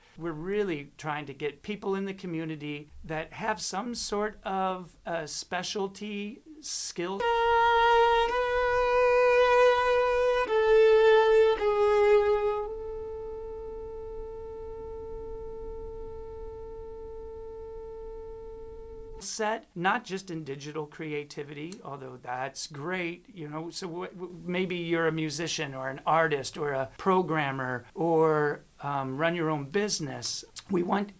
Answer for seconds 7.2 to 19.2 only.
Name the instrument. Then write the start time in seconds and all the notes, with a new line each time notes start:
violin
7.20 A#4
8.29 B4
10.47 A4
11.59 G#4
12.66 A4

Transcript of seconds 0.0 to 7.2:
We're really trying to get people in the community that have some sort of a specialty skill